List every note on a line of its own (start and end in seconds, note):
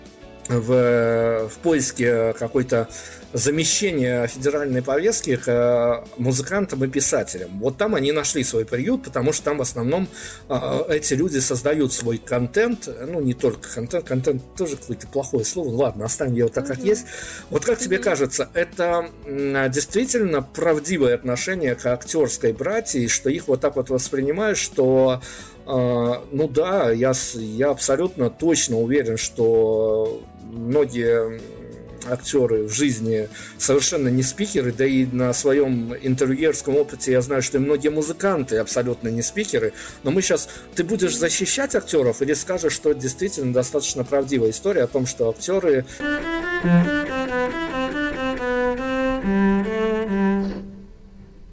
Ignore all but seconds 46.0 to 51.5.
46.00 46.21 D4
46.23 46.42 E4
46.42 46.63 F4
46.63 46.84 F3
46.84 47.05 D4
47.09 47.28 C4
47.28 47.50 B3
47.52 47.70 E4
47.70 47.92 C4
47.92 48.14 D4
48.15 48.37 C4
48.38 48.78 B3
48.78 49.20 C4
49.23 49.64 G3
49.64 50.06 A3
50.06 50.49 G3